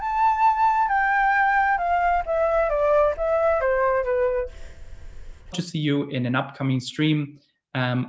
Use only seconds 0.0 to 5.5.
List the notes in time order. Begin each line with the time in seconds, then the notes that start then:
0.00 A5
0.88 G5
1.78 F5
2.25 E5
2.69 D5
3.17 E5
3.60 C5
4.04 B4